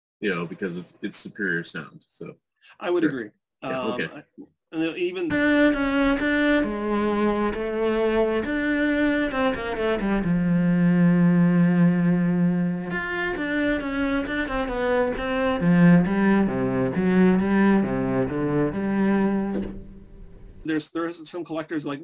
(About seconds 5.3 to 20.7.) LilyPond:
\new Staff \with { instrumentName = "cello" } { \time 4/4 \tempo 4 = 134 d'4 cis'4 d'4 gis4~ | gis4 a2 d'4~ | d'4 c'8 ais8 a8 g8 f4~ | f1~ |
f4 f'4 d'4 cis'4 | d'8 c'8 b4 c'4 f4 | g4 c4 fis4 g4 | c4 d4 g2 | }